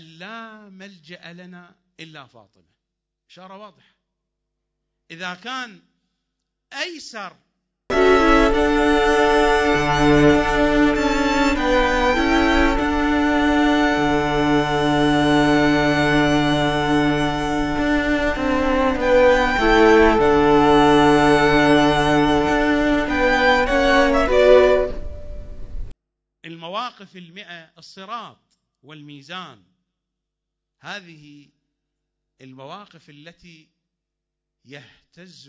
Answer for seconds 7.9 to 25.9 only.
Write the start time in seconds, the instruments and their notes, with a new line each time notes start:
7.90 cello C#4, viola F#4, violin A4 E5
8.20 viola E4
8.51 cello D4, viola D4, violin F#5
9.74 cello D3
10.34 cello D4
10.95 cello C#4, violin A5
11.54 cello B3, violin B4 G5
12.11 cello C#4, viola E4, violin A4
12.76 viola D4, cello D4, violin F#5
13.97 cello D3
17.77 cello D4
18.36 cello C4
18.95 cello B3, violin B4 G5
19.57 cello A3, viola E4, violin A4
20.18 cello D3, viola D4, violin F#5
22.48 cello D4
23.07 cello B3, violin B4 G5
23.66 cello A#3, viola C#4, violin C#5 F#5
24.13 violin E5
24.26 cello B3, viola F#4, violin B4 D5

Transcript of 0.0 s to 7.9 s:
لا ملجأ لنا إلا فاطمة. إشارة واضحة. إذا كان أيسر